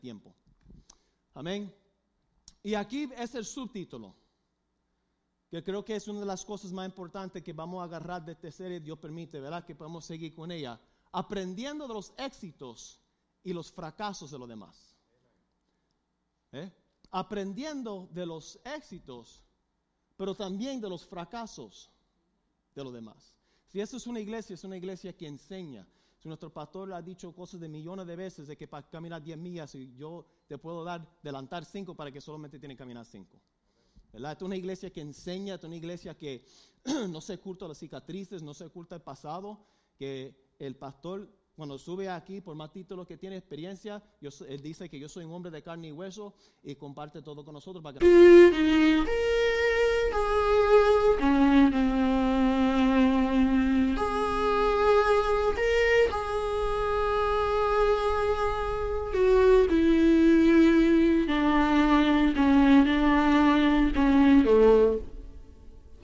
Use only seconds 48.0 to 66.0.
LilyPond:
\new Staff \with { instrumentName = "viola" } { \time 4/4 \tempo 4 = 113 f'4 dis'4 ais'2 | gis'2 cis'4 c'4~ | c'2.~ c'16 gis'8.~ | gis'2~ gis'16 ais'4 gis'8.~ |
gis'1~ | gis'4 fis'4 e'2~ | e'4 d'2 cis'4 | d'2 cis'4 a4 | }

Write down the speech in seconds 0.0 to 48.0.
tiempo. Amén. Y aquí es el subtítulo, que creo que es una de las cosas más importantes que vamos a agarrar de esta serie, Dios permite, ¿verdad? Que podemos seguir con ella, aprendiendo de los éxitos y los fracasos de los demás. ¿Eh? Aprendiendo de los éxitos, pero también de los fracasos de los demás. Si esto es una iglesia, es una iglesia que enseña, si nuestro pastor ha dicho cosas de millones de veces de que para caminar 10 millas y yo te puedo dar, adelantar 5 para que solamente tienen que caminar 5. Es una iglesia que enseña, es una iglesia que no se oculta las cicatrices, no se oculta el pasado, que el pastor cuando sube aquí, por más títulos que tiene experiencia, él dice que yo soy un hombre de carne y hueso y comparte todo con nosotros para que